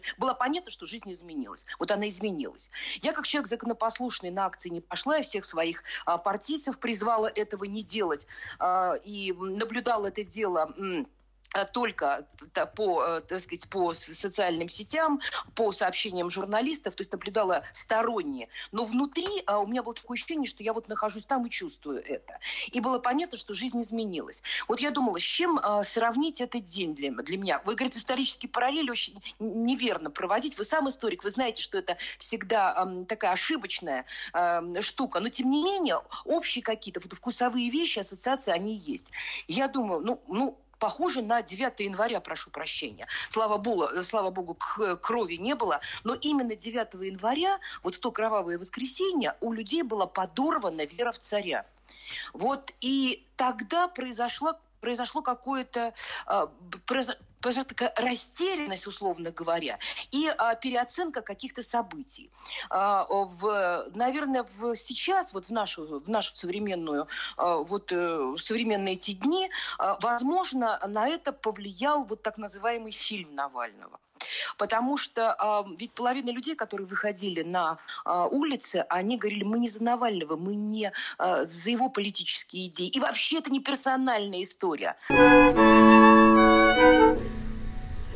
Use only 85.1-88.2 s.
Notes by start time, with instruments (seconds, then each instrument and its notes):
85.10 double bass B3, clarinet D4, saxophone B4, violin G#5
85.52 double bass A3, clarinet E4, saxophone C#5, violin A5
86.34 violin F#5
86.73 double bass B3, clarinet D#4, saxophone B4
86.95 saxophone A4